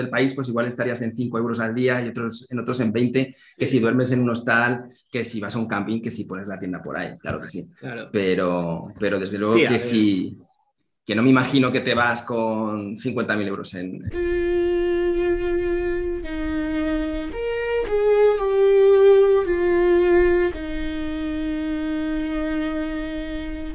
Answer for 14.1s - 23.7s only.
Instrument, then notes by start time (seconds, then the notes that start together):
viola
14.13 F4
16.23 D#4
17.32 A#4
17.87 G#4
18.38 G4
19.45 F4
20.53 D#4